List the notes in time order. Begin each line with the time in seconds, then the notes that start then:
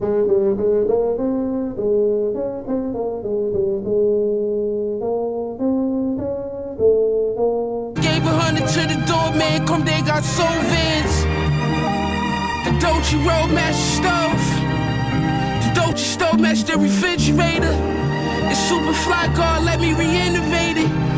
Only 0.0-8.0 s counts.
0.01 G#3
0.27 G3
0.57 G#3
0.88 A#3
1.17 C4
1.76 G#3
2.34 C#4
2.67 C4
2.94 A#3
3.23 G#3
3.53 G3
3.84 G#3
5.00 A#3
5.58 C4
6.18 C#4
6.78 A3
7.36 A#3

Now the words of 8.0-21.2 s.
Gave a hundred to the doorman. Come, they got soul vans. The Dolce Roadmaster stove. The Dolce stove matched the refrigerator. It's super fly guard let me reanimate it.